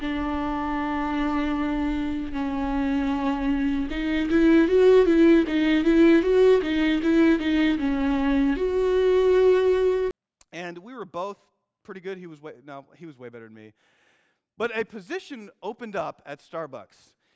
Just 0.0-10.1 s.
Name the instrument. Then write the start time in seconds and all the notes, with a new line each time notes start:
viola
0.00 D4
2.32 C#4
3.90 D#4
4.30 E4
4.68 F#4
5.05 E4
5.47 D#4
5.84 E4
6.22 F#4
6.62 D#4
7.02 E4
7.38 D#4
7.78 C#4
8.56 F#4